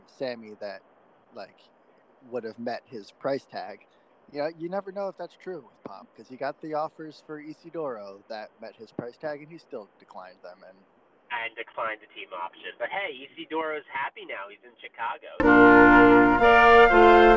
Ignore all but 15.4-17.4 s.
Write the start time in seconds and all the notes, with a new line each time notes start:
15.40 A#2 D4 F4 A#4
16.38 A#3 A#4 D5 F5
16.89 A3 F4 C5